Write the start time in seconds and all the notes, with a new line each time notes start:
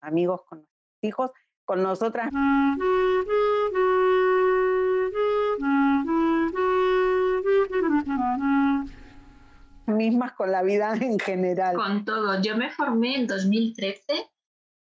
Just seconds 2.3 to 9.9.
2.30 C#4
2.76 F#4
3.25 G#4
3.71 F#4
5.11 G#4
5.57 C#4
6.04 E4
6.52 F#4
7.42 G4
7.69 F#4
7.81 E4
7.89 D4
8.06 C#4
8.16 B3
8.36 C#4